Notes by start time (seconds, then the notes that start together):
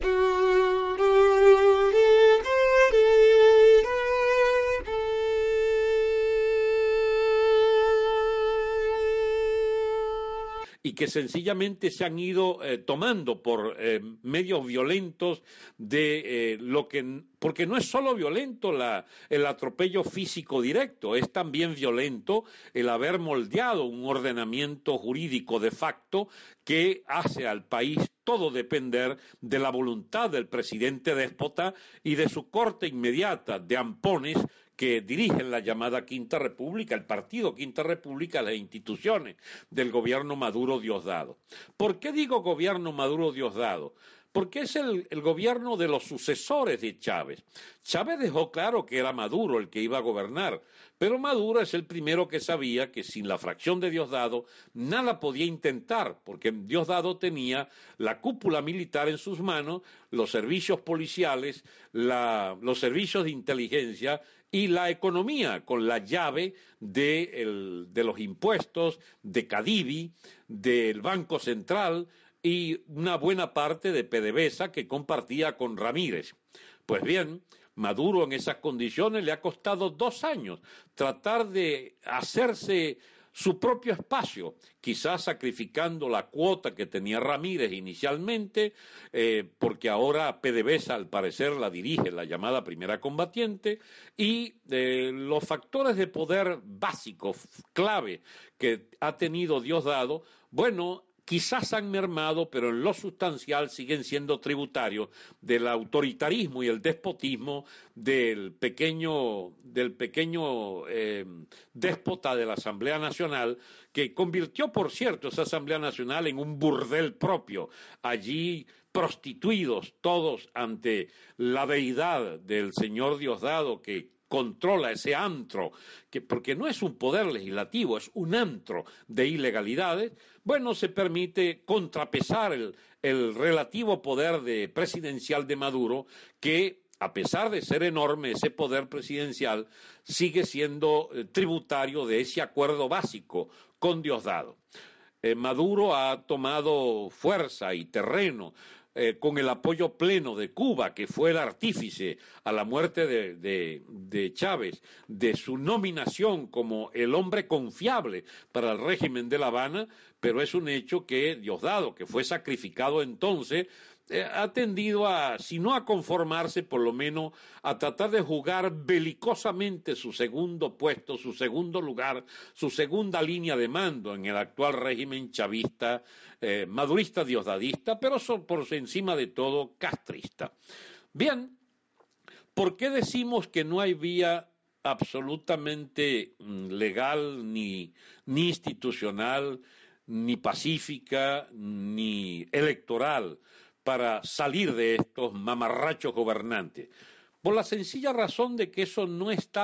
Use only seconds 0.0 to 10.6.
0.02 F#4
0.97 G4
1.92 A4
2.44 C5
2.91 A4
3.84 B4
4.85 A4